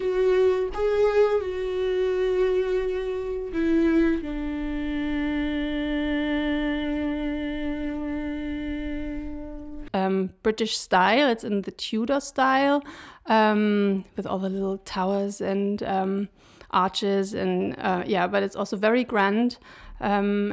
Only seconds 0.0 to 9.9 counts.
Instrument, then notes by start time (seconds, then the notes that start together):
viola
0.00 F#4
0.73 G#4
1.40 F#4
3.52 E4
4.22 D4